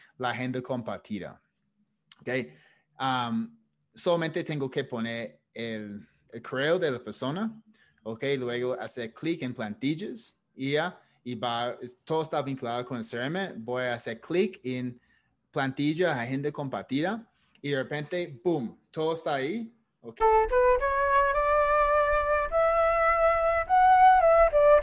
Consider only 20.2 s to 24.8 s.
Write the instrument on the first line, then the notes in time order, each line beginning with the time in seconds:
flute
20.20 A4
20.50 B4
20.79 C#5
21.33 D5
22.51 E5
23.66 F#5
24.20 E5
24.52 D5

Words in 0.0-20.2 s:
la agenda compartida. ¿ok? Um, solamente tengo que poner el, el correo de la persona, ¿ok? Luego hacer clic en plantillas y ya, y va, todo está vinculado con el CRM. Voy a hacer clic en plantilla, agenda compartida y de repente, boom, todo está ahí, ¿ok?